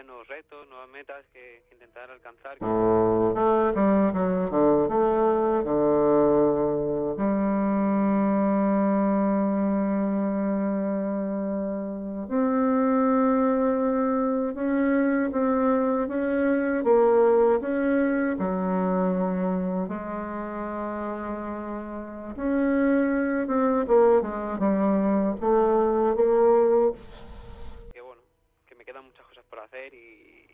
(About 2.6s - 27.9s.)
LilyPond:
\new Staff \with { instrumentName = "bassoon" } { \time 4/4 \tempo 4 = 79 a,4 a8 g8 fis8 d8 a4 | d2 g2~ | g1~ | g8. c'2. cis'16~ |
cis'8. c'4 cis'4 ais4 cis'16~ | cis'8. fis2 gis4~ gis16~ | gis2 cis'4. c'8 | ais8 gis8 g4 a4 ais4 | }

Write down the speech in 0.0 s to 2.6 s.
en nuevos retos, nuevas metas que, que intentar alcanzar,